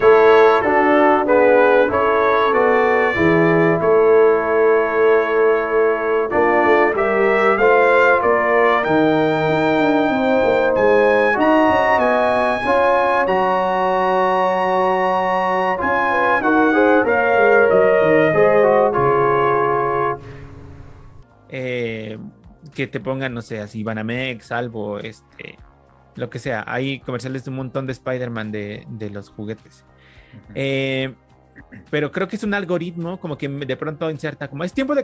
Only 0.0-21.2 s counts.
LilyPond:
<<
  \new Staff \with { instrumentName = "trumpet" } { \time 4/4 \tempo 4 = 95 cis''4 a'4 b'4 cis''4 | d''2 cis''2~ | cis''2 d''4 e''4 | f''4 d''4 g''2~ |
g''4 gis''4 ais''4 gis''4~ | gis''4 ais''2.~ | ais''4 gis''4 fis''4 f''4 | dis''2 cis''2 | }
  \new Staff \with { instrumentName = "horn" } { \time 4/4 a'4 fis'4 gis'4 a'4~ | a'4 gis'4 a'2~ | a'2 f'4 ais'4 | c''4 ais'2. |
c''2 dis''2 | cis''1~ | cis''4. b'8 ais'8 c''8 cis''4~ | cis''4 c''4 gis'2 | }
  \new Staff \with { instrumentName = "trombone" } { \time 4/4 e'4 d'4 b4 e'4 | fis'4 e'2.~ | e'2 d'4 g'4 | f'2 dis'2~ |
dis'2 fis'2 | f'4 fis'2.~ | fis'4 f'4 fis'8 gis'8 ais'4~ | ais'4 gis'8 fis'8 f'2 | }
  \new Staff \with { instrumentName = "tuba" } { \time 4/4 a4 d'2 cis'4 | b4 e4 a2~ | a2 ais8 a8 g4 | a4 ais4 dis4 dis'8 d'8 |
c'8 ais8 gis4 dis'8 cis'8 b4 | cis'4 fis2.~ | fis4 cis'4 dis'4 ais8 gis8 | fis8 dis8 gis4 cis2 | }
>>